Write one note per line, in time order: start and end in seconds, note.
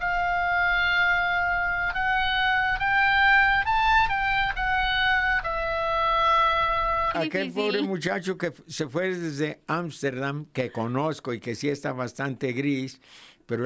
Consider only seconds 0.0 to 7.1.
0.00 1.94 F5
1.94 2.79 F#5
2.79 3.65 G5
3.65 4.08 A5
4.09 4.52 G5
4.55 5.42 F#5
5.43 7.14 E5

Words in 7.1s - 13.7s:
difícil. Aquel pobre muchacho que se fue desde Ámsterdam, que conozco y que sí está bastante gris, pero